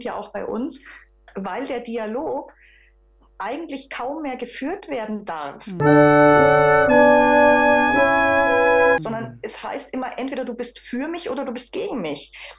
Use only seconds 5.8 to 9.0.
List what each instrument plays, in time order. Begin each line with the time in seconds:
5.80 tuba D4, trombone A4, horn D5, trumpet F#5
6.37 tuba C#4
6.86 tuba B3, trombone D4, trumpet G#5
7.93 tuba C#4, trombone E4, horn C#5
8.47 horn B4